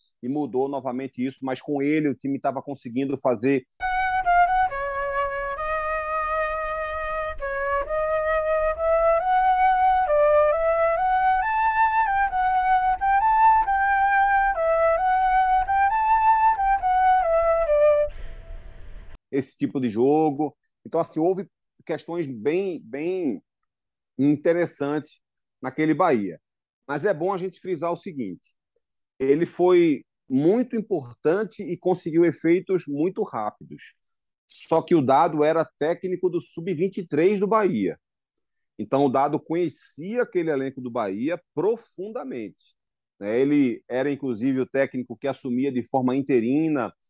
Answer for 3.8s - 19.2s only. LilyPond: \new Staff \with { instrumentName = "flute" } { \time 4/4 \tempo 4 = 134 fis''4 f''8 fis''8 cis''2 | dis''1 | cis''4 dis''2 e''4 | fis''2 d''4 e''4 |
fis''4 a''4. g''8 fis''4~ | fis''8 g''8 a''4 g''2 | e''4 fis''4. g''8 a''4~ | a''8 g''8 fis''4 e''4 d''4 | }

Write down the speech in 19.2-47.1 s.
esse tipo de jogo. Então, assim, houve questões bem, bem interessantes naquele Bahia. Mas é bom a gente frisar o seguinte: ele foi muito importante e conseguiu efeitos muito rápidos. Só que o Dado era técnico do sub-23 do Bahia. Então o Dado conhecia aquele elenco do Bahia profundamente. Né? Ele era inclusive o técnico que assumia de forma interina